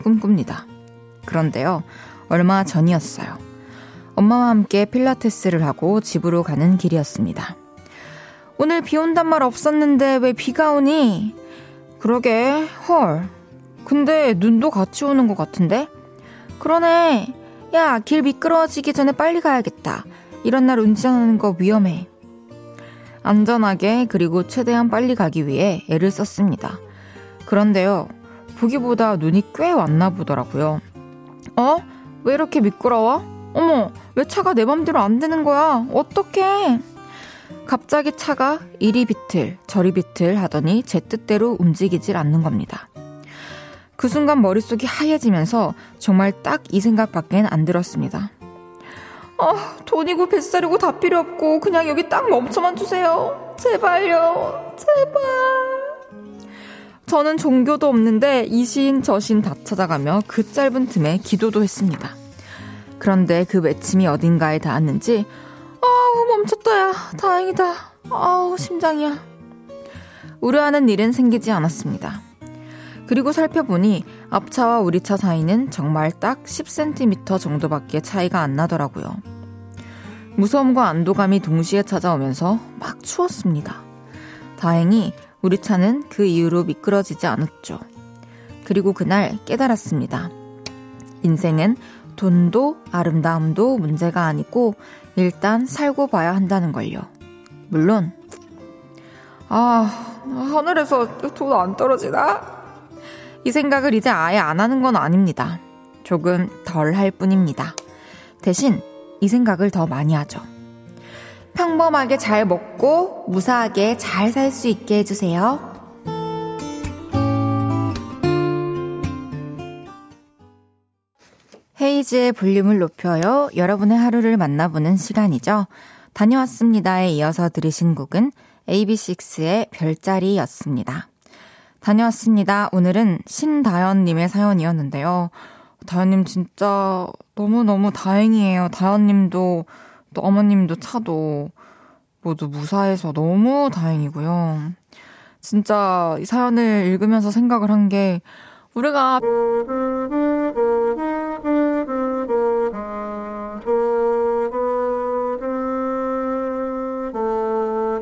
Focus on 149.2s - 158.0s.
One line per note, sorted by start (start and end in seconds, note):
149.20 149.64 A#3
149.67 150.09 C4
150.09 150.53 D4
150.54 150.95 A#3
150.95 151.39 D#4
151.43 151.86 D4
151.86 152.27 C4
152.27 152.71 A#3
152.72 153.60 G#3
153.65 154.50 A#3
154.50 155.38 B3
155.39 157.13 C4
157.13 158.01 A3